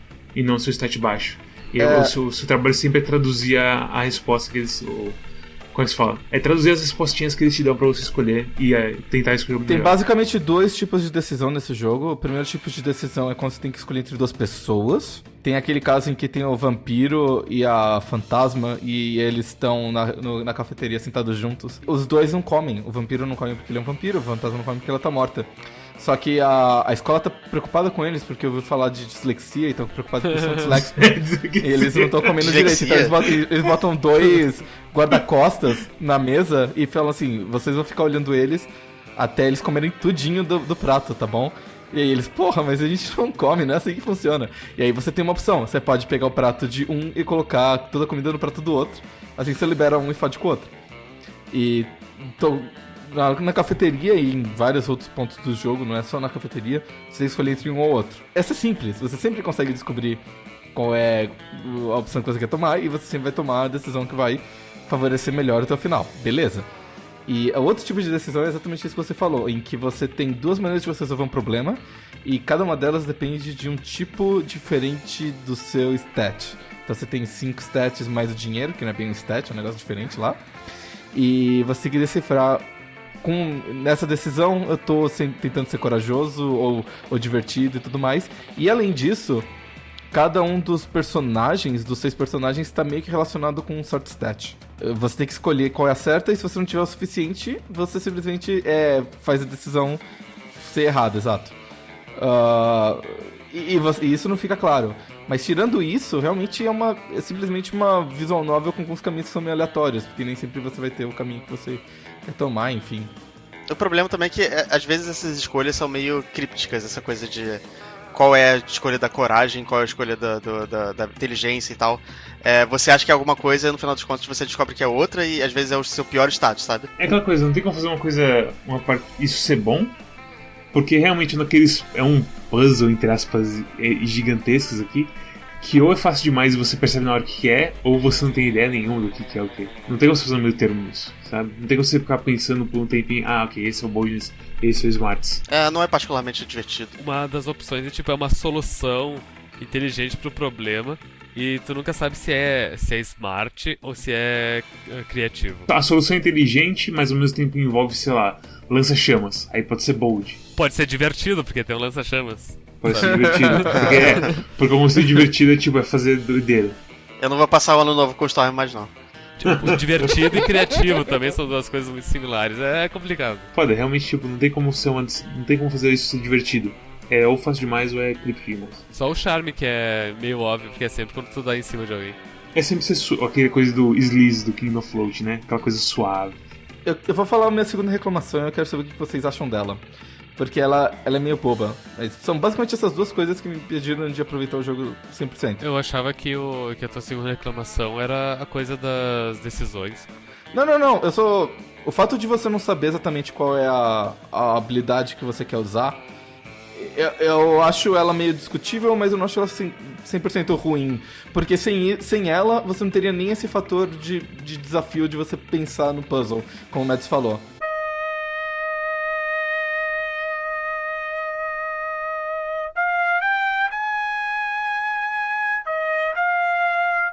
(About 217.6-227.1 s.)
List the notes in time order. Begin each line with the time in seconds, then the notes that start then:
217.60 D#5
222.75 F5
223.21 G5
223.71 G#5
225.65 D#5
226.15 F5